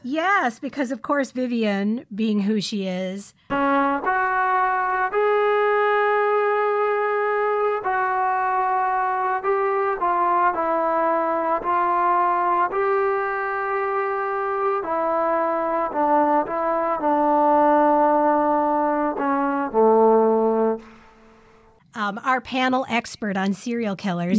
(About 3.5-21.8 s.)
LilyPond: \new Staff \with { instrumentName = "trombone" } { \time 4/4 \tempo 4 = 111 cis'4 fis'2 gis'4~ | gis'1 | fis'2. g'4 | f'4 e'2 f'4~ |
f'4 g'2.~ | g'4 e'2 d'4 | e'4 d'2.~ | d'4 cis'4 a2 | }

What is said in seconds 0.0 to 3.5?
yes, because of course Vivian, being who she is,